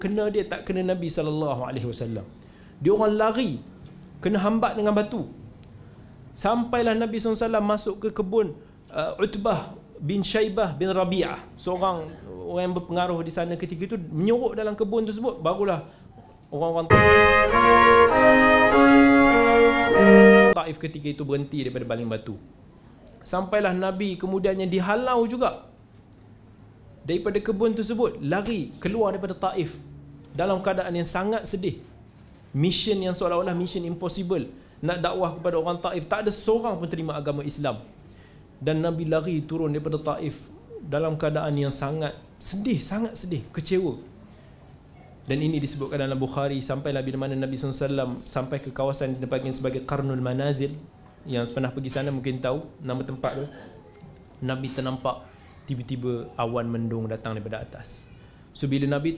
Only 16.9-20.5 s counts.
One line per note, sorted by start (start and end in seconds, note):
16.90 17.52 G#3
16.90 17.49 G#4
16.90 17.49 C5
16.90 17.48 D#5
17.49 18.10 A#3
17.49 18.09 F4
17.49 18.10 A#4
17.49 18.11 C#5
18.09 18.70 C4
18.09 18.70 D#4
18.09 19.31 G#4
18.09 18.71 D#5
18.71 19.30 C#4
18.71 19.92 C#4
18.71 19.93 F5
19.30 19.91 A#3
19.30 20.53 A#4
19.92 20.53 G3
19.92 20.52 A#3
19.92 20.53 D#5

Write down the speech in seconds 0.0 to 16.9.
kena dia tak kena Nabi sallallahu alaihi wasallam. Dia orang lari kena hambat dengan batu. Sampailah Nabi SAW masuk ke kebun uh, Utbah bin Syaibah bin Rabi'ah. Seorang orang yang berpengaruh di sana ketika itu menyorok dalam kebun tersebut. Barulah orang-orang